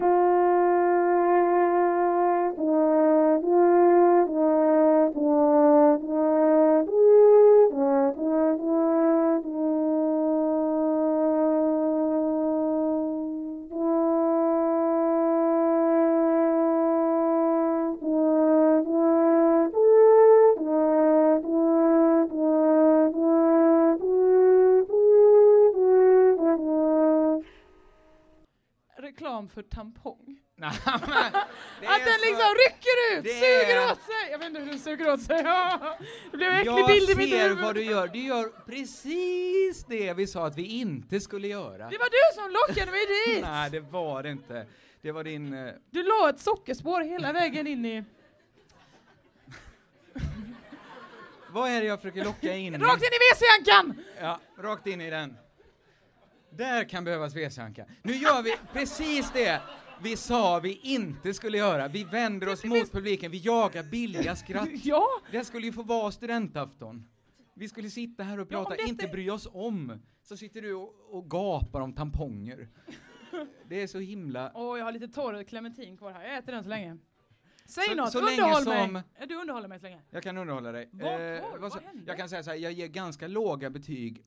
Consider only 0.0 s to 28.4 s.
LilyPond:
\new Staff \with { instrumentName = "horn" } { \time 4/4 \tempo 4 = 70 f'2. dis'4 | f'4 dis'4 d'4 dis'4 | gis'4 cis'8 dis'8 e'4 dis'4~ | dis'1 |
e'1~ | e'4 dis'4 e'4 a'4 | dis'4 e'4 dis'4 e'4 | fis'4 gis'4 fis'8. e'16 dis'4 | }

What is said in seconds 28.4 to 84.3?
reklam för tampong. Att den liksom rycker ut, suger är- åt sig. Jag vet inte hur den suger åt sig. Det blev en äcklig Jag bild i mitt ser huvud. vad du gör. Du gör precis det vi sa att vi inte skulle göra. Det var du som lockade mig dit! Nej, det var det inte. Det var din... eh, Du la ett sockerspår hela vägen in i... Vad är det jag försöker locka in? Rakt in i WC-ankan! Ja, rakt in i den. Där kan behövas WC-anka. Nu gör vi precis det vi sa vi inte skulle göra. Vi vänder oss mot publiken, vi jagar billiga skratt. Ja! Det skulle ju få vara studentafton. Vi skulle sitta här och Ja, prata, detta- inte bry oss om. Så sitter du och, och gapar om tamponger. Det är så himla... Åh, jag har lite torr clementin kvar här. Jag äter den så länge. Säg Så- något, så underhåll som- mig. Ja, du underhåller mig så länge. Jag kan underhålla dig. Eh, var- vad vad så- jag kan säga så här, jag ger ganska låga betyg